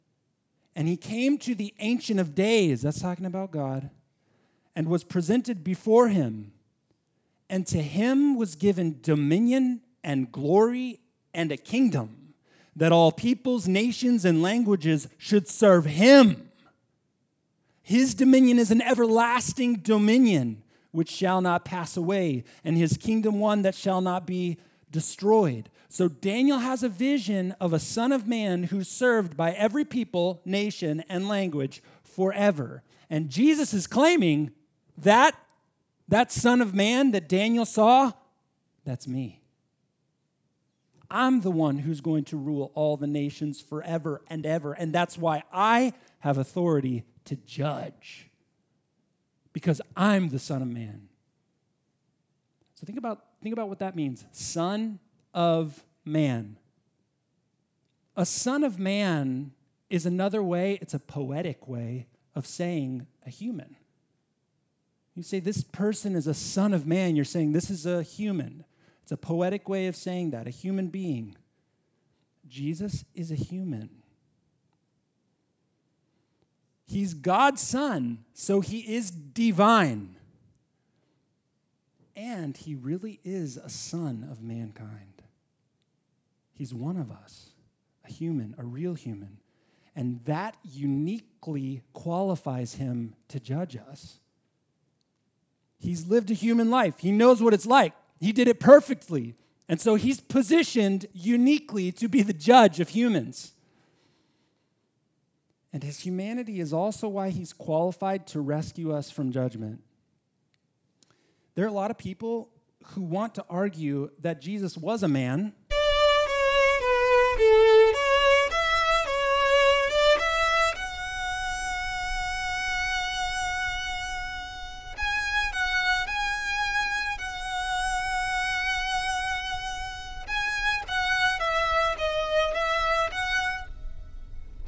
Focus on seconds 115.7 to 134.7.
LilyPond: \new Staff \with { instrumentName = "violin" } { \time 4/4 \tempo 4 = 107 d''4 cis''4 b'4 a'4 | cis''4 e''4 cis''4. d''8 | e''4 fis''2.~ | fis''1~ |
fis''8 gis''4 fis''4 gis''4.~ | gis''8 fis''2.~ fis''8~ | fis''2 gis''4 fis''4 | e''4 dis''4 e''4 fis''4 | }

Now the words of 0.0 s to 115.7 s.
And he came to the Ancient of Days, that's talking about God, and was presented before him. And to him was given dominion and glory and a kingdom, that all peoples, nations, and languages should serve him. His dominion is an everlasting dominion which shall not pass away, and his kingdom one that shall not be destroyed. So Daniel has a vision of a son of man who's served by every people, nation, and language forever. And Jesus is claiming that that son of man that Daniel saw, that's me. I'm the one who's going to rule all the nations forever and ever. And that's why I have authority to judge, because I'm the Son of Man. So think about, think about what that means Son of Man. A Son of Man is another way, it's a poetic way of saying a human. You say, This person is a Son of Man, you're saying this is a human. It's a poetic way of saying that, a human being. Jesus is a human. He's God's son, so he is divine. And he really is a son of mankind. He's one of us, a human, a real human. And that uniquely qualifies him to judge us. He's lived a human life, he knows what it's like he did it perfectly. And so he's positioned uniquely to be the judge of humans. And his humanity is also why he's qualified to rescue us from judgment. There are a lot of people who want to argue that Jesus was a man,